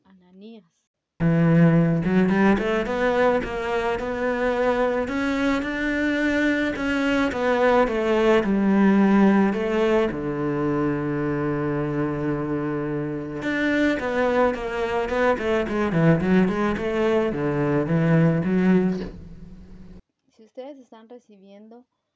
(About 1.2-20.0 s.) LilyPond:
\new Staff \with { instrumentName = "cello" } { \time 4/4 \tempo 4 = 108 e4. fis8 g8 a8 b4 | ais4 b2 cis'4 | d'2 cis'4 b4 | a4 g2 a4 |
d1~ | d2 d'4 b4 | ais4 b8 a8 gis8 e8 fis8 gis8 | a4 d4 e4 fis4 | }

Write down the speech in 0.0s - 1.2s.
Ananías.